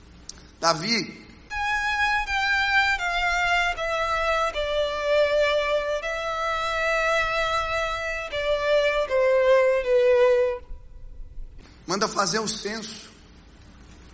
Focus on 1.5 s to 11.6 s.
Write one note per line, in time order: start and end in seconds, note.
1.50 2.26 G#5
2.26 2.98 G5
2.98 3.74 F5
3.76 4.52 E5
4.54 6.02 D5
6.02 8.29 E5
8.31 9.07 D5
9.08 9.83 C5
9.83 10.59 B4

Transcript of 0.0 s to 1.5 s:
Davi